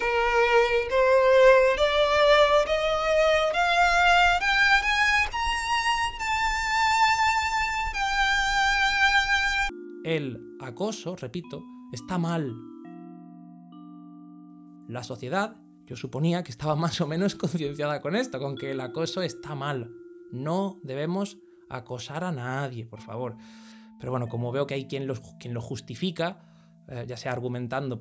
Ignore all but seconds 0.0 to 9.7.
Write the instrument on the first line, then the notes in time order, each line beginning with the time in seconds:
violin
0.00 A#4
0.89 C5
1.77 D5
2.66 D#5
3.53 F5
4.40 G5
4.82 G#5
5.32 A#5
6.19 A5
7.93 G5